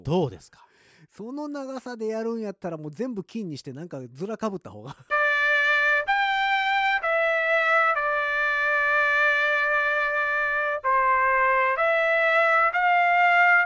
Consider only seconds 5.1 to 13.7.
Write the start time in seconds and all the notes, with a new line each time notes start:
5.10 D5
6.06 G5
7.02 E5
7.95 D5
10.83 C5
11.76 E5
12.73 F5